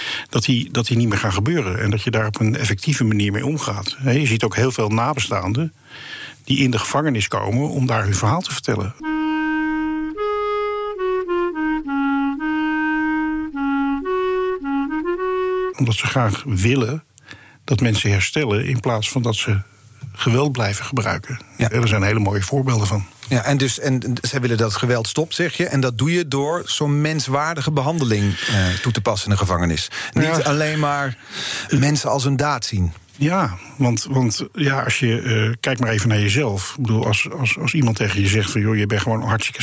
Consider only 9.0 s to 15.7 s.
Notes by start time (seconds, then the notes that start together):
9.00 D#4
10.14 G#4
10.95 F#4
11.25 F4
11.51 D#4
11.84 C#4
12.36 D#4
13.52 C#4
14.01 F#4
14.60 C#4
14.87 D#4
15.03 F4
15.16 F#4